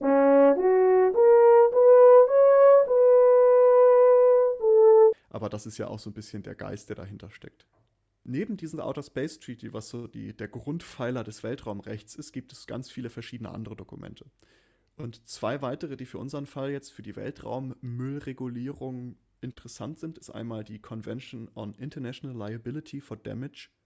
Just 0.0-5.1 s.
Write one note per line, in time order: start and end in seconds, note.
0.01 0.56 C#4
0.56 1.13 F#4
1.14 1.71 A#4
1.72 2.27 B4
2.27 2.84 C#5
2.86 4.58 B4
4.60 5.13 A4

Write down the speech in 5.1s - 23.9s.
Aber das ist ja auch so ein bisschen der Geist, der dahinter steckt. Neben diesem Outer Space Treaty, was so die, der Grundpfeiler des Weltraumrechts ist, gibt es ganz viele verschiedene andere Dokumente. Und zwei weitere, die für unseren Fall jetzt für die Weltraummüllregulierung interessant sind, ist einmal die Convention on International Liability for Damage